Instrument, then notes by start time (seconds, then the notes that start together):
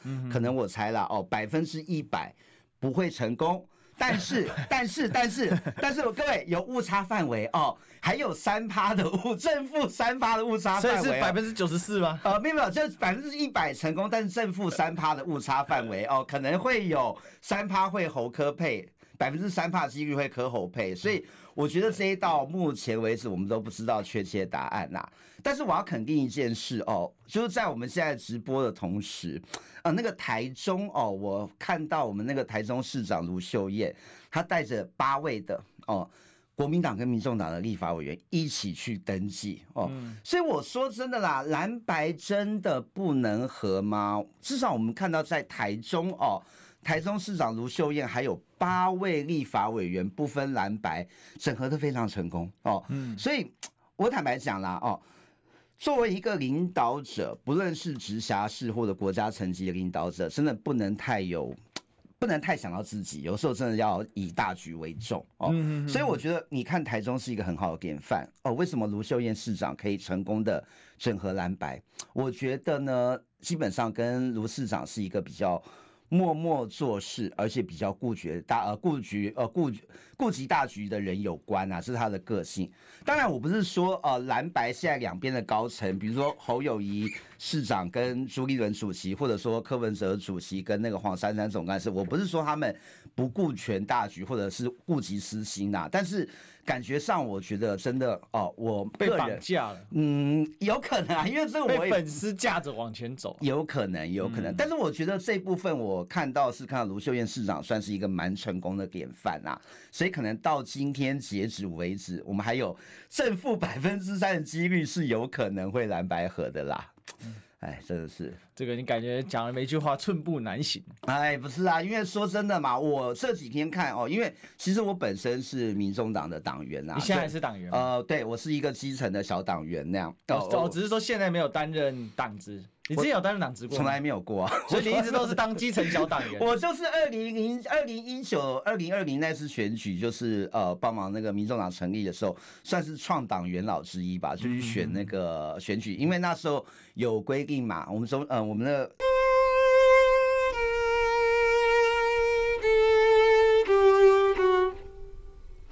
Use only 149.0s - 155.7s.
violin
149.00 C5
150.52 A#4
152.62 A4
153.66 G4
154.37 F#4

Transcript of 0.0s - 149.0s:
嗯可能我猜啦哦，百分之一百不会成功，但是 但是但是但是各位有误差范围哦，还有三趴的误正负三趴的误差范围，哦，所以是百分之九十四吗？呃，没有没有，就百分之一百成功，但是正负三趴的误差范围哦，可能会有三趴会侯科配。百分之三趴几率会柯侯配，所以我觉得这一到目前为止我们都不知道确切答案呐、啊。但是我要肯定一件事哦，就是在我们现在直播的同时，呃，那个台中哦，我看到我们那个台中市长卢秀燕，她带着八位的哦国民党跟民众党的立法委员一起去登记哦，所以我说真的啦，蓝白真的不能合吗？至少我们看到在台中哦。台中市长卢秀燕还有八位立法委员，不分蓝白，整合的非常成功哦。嗯，所以我坦白讲啦哦，作为一个领导者，不论是直辖市或者国家层级的领导者，真的不能太有，不能太想到自己，有时候真的要以大局为重哦。所以我觉得，你看台中是一个很好的典范哦。为什么卢秀燕市长可以成功的整合蓝白？我觉得呢，基本上跟卢市长是一个比较。默默做事，而且比较顾局大呃顾局呃顾顾及大局的人有关啊，是他的个性。当然，我不是说呃蓝白现在两边的高层，比如说侯友谊市长跟朱立伦主席，或者说柯文哲主席跟那个黄珊珊总干事，我不是说他们不顾全大局，或者是顾及私心呐、啊。但是感觉上，我觉得真的哦，我 被绑架了。嗯，有可能啊，因为这个我被粉丝架着往前走，有可能， 有可能。嗯、但是我觉得这部分我。我看到是看到卢秀燕市长算是一个蛮成功的典范啊，所以可能到今天截止为止，我们还有正负百分之三的几率是有可能会蓝白合的啦。哎，真的是这个，你感觉讲了每句话寸步难行。哎，不是啊，因为说真的嘛，我这几天看哦，因为其实我本身是民众党的党员啊，你现在是党员？呃，对，我是一个基层的小党员那样。哦，哦，只是说现在没有担任党职。你之前有担任党职过？从来没有过啊， 所以你一直都是当基层小党员。我就是二零零二零一九二零二零那次选举，就是呃帮忙那个民众党成立的时候，算是创党元老之一吧，就去选那个选举，因为那时候有规定嘛，我们说呃我们的。